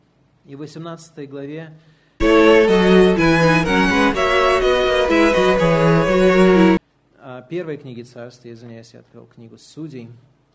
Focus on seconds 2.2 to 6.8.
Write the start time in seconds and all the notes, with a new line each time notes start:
2.20 A3 E4 A4 C#5
2.67 F#3 F#4 D#5
3.15 E3 E4 B4 G#5
3.41 D#4
3.63 F#3 C#4 A#4 F#5
3.89 G#3 B4
4.13 A#3 F#4 C#5 E5
4.60 B3 B4 D#5
4.86 A#3
5.08 G#3 E4 E5
5.33 F#3 F#4 D#5
5.58 E3 G#4 C#5
6.07 F#3 F#4
6.32 A#4
6.55 E4